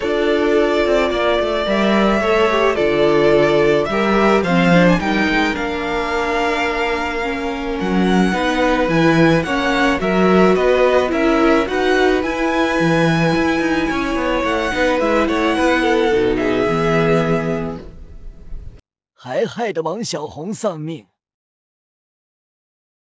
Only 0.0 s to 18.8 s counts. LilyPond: <<
  \new Staff \with { instrumentName = "violin" } { \time 4/4 \tempo 4 = 108 d''2. e''4~ | e''4 d''2 e''4 | f''8. gis''16 g''4 f''2~ | f''2 fis''2 |
gis''4 fis''4 e''4 dis''4 | e''4 fis''4 gis''2~ | gis''2 fis''4 e''8 fis''8~ | fis''4. e''2~ e''8 | }
  \new Staff \with { instrumentName = "violin" } { \time 4/4 a'2 d''2 | cis''4 a'2 ais'4 | c''4 ais'2.~ | ais'2. b'4~ |
b'4 cis''4 ais'4 b'4 | ais'4 b'2.~ | b'4 cis''4. b'4 cis''8 | b'8 a'4 gis'2~ gis'8 | }
  \new Staff \with { instrumentName = "viola" } { \time 4/4 f'2. ais'4 | a'8 g'8 f'2 g'4 | c'8 d'8 dis'4 d'2~ | d'4 cis'2 dis'4 |
e'4 cis'4 fis'2 | e'4 fis'4 e'2~ | e'2~ e'8 dis'8 e'4~ | e'4 dis'4 b2 | }
  \new Staff \with { instrumentName = "cello" } { \time 4/4 d'4. c'8 ais8 a8 g4 | a4 d2 g4 | f4 g8 gis8 ais2~ | ais2 fis4 b4 |
e4 ais4 fis4 b4 | cis'4 dis'4 e'4 e4 | e'8 dis'8 cis'8 b8 a8 b8 gis8 a8 | b4 b,4 e2 | }
>>